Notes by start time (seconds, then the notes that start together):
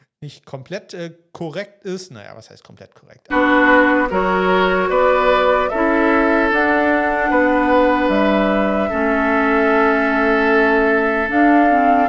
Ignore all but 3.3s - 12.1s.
3.30 B3 D4 F#4 B4
4.10 F#3 F#4 A#4 C#5
4.89 B3 B4 D5
5.68 C#4 E4 A4 E5
6.51 D4 F#5
7.30 B3 B4
8.08 G3 E5
8.89 A3 C#4 A4
11.28 D4 F5
11.69 C4